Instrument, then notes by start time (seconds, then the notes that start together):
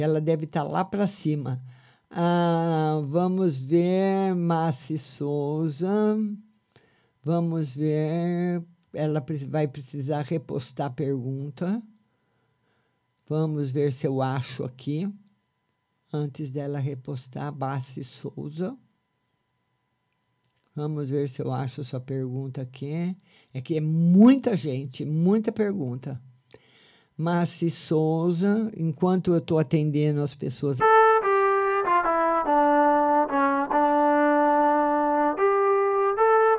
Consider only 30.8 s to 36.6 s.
trombone
30.80 A4
31.22 G4
31.85 F4
32.04 E4
32.45 D4
33.28 C#4
33.72 D4
35.37 G4
36.17 A4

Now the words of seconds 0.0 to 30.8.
ela deve estar tá lá para cima. Ah, vamos ver, Massi Souza. Vamos ver ela vai precisar repostar a pergunta. Vamos ver se eu acho aqui. Antes dela repostar, Bassi Souza. Vamos ver se eu acho a sua pergunta aqui. É que é muita gente, muita pergunta. Massi Souza, enquanto eu estou atendendo as pessoas